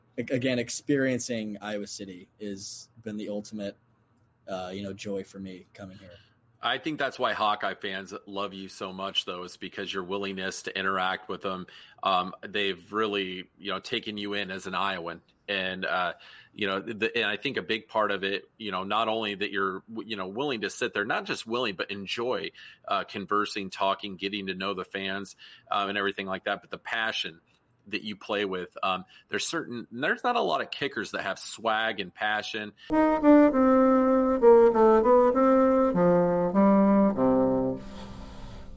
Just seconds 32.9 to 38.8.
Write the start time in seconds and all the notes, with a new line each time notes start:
32.90 D#4
33.21 D4
33.51 C4
34.40 A#3
34.73 A3
35.02 B3
35.33 C4
35.93 F3
36.53 G3
37.14 C3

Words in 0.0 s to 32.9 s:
again, experiencing Iowa City has been the ultimate, uh, you know, joy for me coming here. I think that's why Hawkeye fans love you so much, though, is because your willingness to interact with them. Um, they've really, you know, taken you in as an Iowan, and uh, you know, the, and I think a big part of it, you know, not only that you're, you know, willing to sit there, not just willing, but enjoy uh, conversing, talking, getting to know the fans, um, and everything like that, but the passion that you play with. Um, there's certain, there's not a lot of kickers that have swag and passion